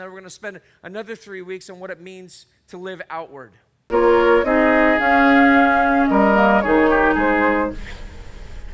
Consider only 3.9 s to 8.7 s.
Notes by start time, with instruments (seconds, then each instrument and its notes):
3.90 bassoon A#3, clarinet F4, oboe A#4, flute C#5
4.43 bassoon C4, clarinet D#4, oboe G#4, flute D#5
4.98 clarinet C#4, bassoon C#4, flute F5
6.06 bassoon G3, oboe A#4, flute D#5
6.33 clarinet A#3
6.61 bassoon D#3, clarinet D#4, oboe G#4, flute C#5
6.90 oboe G4
7.14 bassoon G#3, oboe G#4, flute C5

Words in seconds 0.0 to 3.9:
then we're going to spend another three weeks on what it means to live outward.